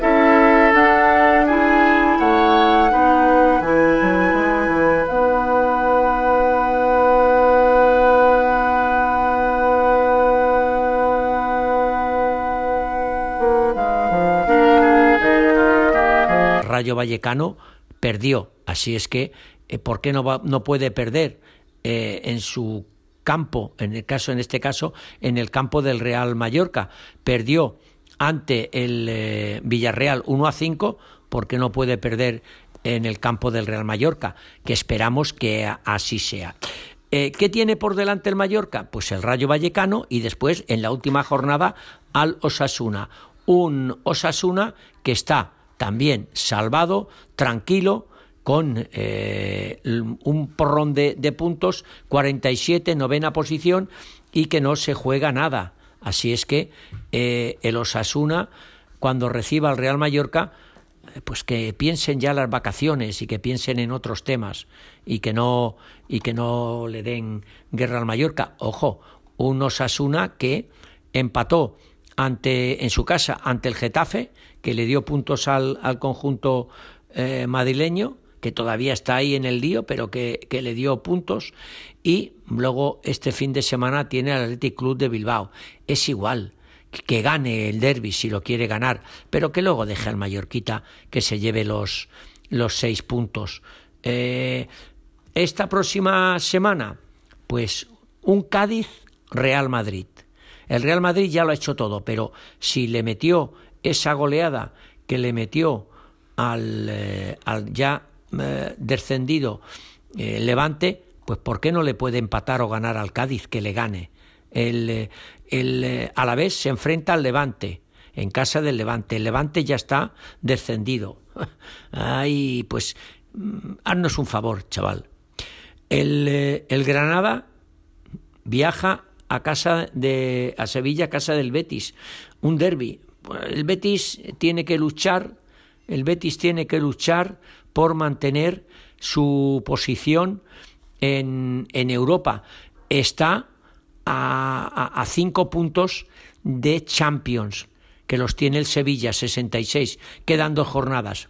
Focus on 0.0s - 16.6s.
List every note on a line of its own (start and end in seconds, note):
0.00 0.73 C#4
0.00 0.72 E4
0.00 1.46 A4
0.00 0.72 E5
0.72 1.45 D4
0.72 2.17 D4
0.72 1.46 F#5
1.46 2.89 E4
1.46 2.18 G#4
1.46 2.18 G#5
2.18 2.92 A3
2.18 2.91 C#5
2.18 3.61 F#5
2.89 3.60 B3
2.89 3.61 D#4
2.89 14.47 B4
3.60 3.96 E3
3.60 5.07 E4
3.60 5.05 G#5
4.01 4.32 F#3
4.32 4.67 G#3
4.67 5.03 E3
5.07 13.38 B3
5.07 14.46 D#4
5.07 13.74 F#5
13.38 13.74 A#3
13.74 14.09 G#3
13.74 15.19 F5
14.09 14.45 F3
14.45 15.18 A#3
14.45 15.18 D4
14.45 14.81 A#4
14.81 15.53 G#4
15.18 16.27 D#3
15.18 15.91 D#4
15.18 16.62 D#5
15.55 15.91 F4
15.92 16.62 A#3
15.92 16.27 G4
16.27 16.62 F3
16.27 16.62 G#4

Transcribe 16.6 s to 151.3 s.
Rayo Vallecano perdió, así es que eh, ¿por qué no, no puede perder eh, en su campo, en el caso en este caso en el campo del Real Mallorca? Perdió ante el eh, Villarreal 1 a 5, porque no puede perder en el campo del Real Mallorca, que esperamos que así sea. Eh, ¿Qué tiene por delante el Mallorca? Pues el Rayo Vallecano y después en la última jornada al Osasuna. Un Osasuna que está también salvado, tranquilo, con eh, un porrón de, de puntos, 47, novena posición, y que no se juega nada. Así es que eh, el Osasuna, cuando reciba al Real Mallorca, eh, pues que piensen ya las vacaciones y que piensen en otros temas y que no y que no le den guerra al Mallorca. Ojo, un Osasuna que empató ante en su casa ante el Getafe, que le dio puntos al, al conjunto eh, madrileño que todavía está ahí en el lío, pero que, le dio puntos. Y luego este fin de semana tiene el Athletic Club de Bilbao. Es igual que gane el derby si lo quiere ganar, pero que luego deje al Mallorquita que se lleve los, los seis puntos. Eh, esta próxima semana, pues un Cádiz Real Madrid. El Real Madrid ya lo ha hecho todo, pero si le metió esa goleada que le metió al, eh, al ya eh, descendido eh, Levante, pues ¿por qué no le puede empatar o ganar al Cádiz que le gane? El, eh, el Alavés se enfrenta al Levante, en casa del Levante. El Levante ya está descendido. Ay, pues mm, haznos un favor, chaval. El, el Granada viaja a casa de a Sevilla, a casa del Betis, un derby. El Betis tiene que luchar, el Betis tiene que luchar por mantener su posición en, en Europa. Está a, a, cinco puntos de Champions, que los tiene el Sevilla, 66, quedan dos jornadas.